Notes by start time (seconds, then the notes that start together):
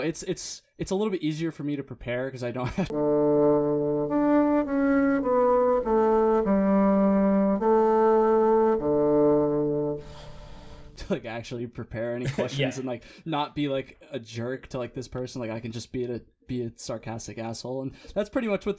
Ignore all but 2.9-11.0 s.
2.90 D3
4.08 D4
4.65 C#4
5.22 B3
5.84 A3
6.44 G3
7.59 A3
8.78 D3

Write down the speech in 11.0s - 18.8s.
to like actually prepare any questions Yeah. and like not be like a jerk to like this person. Like I can just be a be a sarcastic asshole, and that's pretty much what